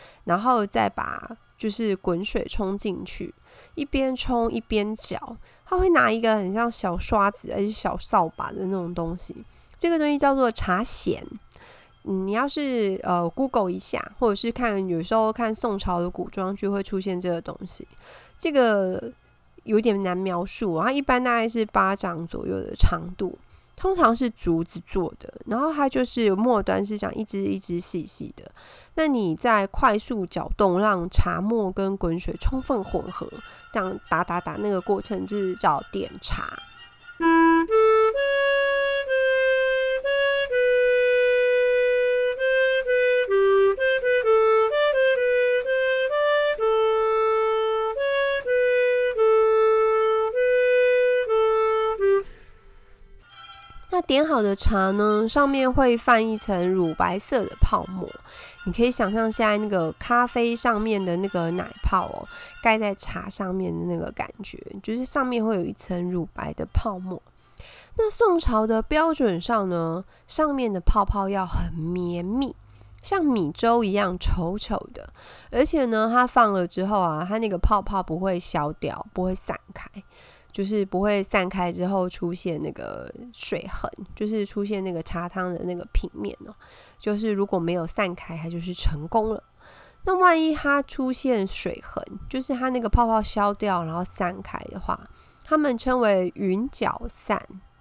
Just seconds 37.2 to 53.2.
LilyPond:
\new Staff \with { instrumentName = "clarinet" } { \time 4/4 \tempo 4 = 128 e'4 a'4 cis''2 | c''2 cis''4 b'4~ | b'2. c''4 | b'4 g'4 c''8 b'8 a'4 |
d''8 c''8 b'4 c''4 d''4 | a'2. cis''4 | b'4. a'2~ a'8 | b'2 a'4. g'8 | }